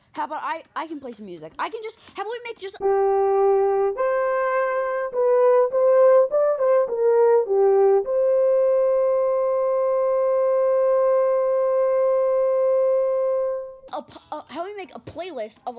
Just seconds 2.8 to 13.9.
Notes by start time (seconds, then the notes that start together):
2.80 G4
3.95 C5
5.12 B4
5.71 C5
6.31 D5
6.58 C5
6.88 A#4
7.46 G4
8.04 C5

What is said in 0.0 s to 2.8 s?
how about I I can play some music. I can just how about we make just